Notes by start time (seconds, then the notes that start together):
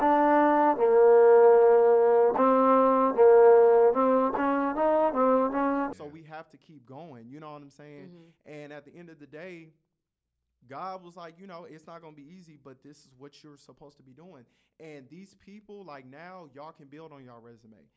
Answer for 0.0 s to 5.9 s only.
0.00 D4
0.76 A#3
2.36 C4
3.14 A#3
3.93 C4
4.36 C#4
4.75 D#4
5.12 C4
5.50 C#4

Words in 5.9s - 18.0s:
So we have to keep going. You know what I'm saying? Mm-hmm. And at the end of the day, God was like, you know, it's not gonna be easy, but this is what you're supposed to be doing. And these people, like now, y'all can build on y'all resume.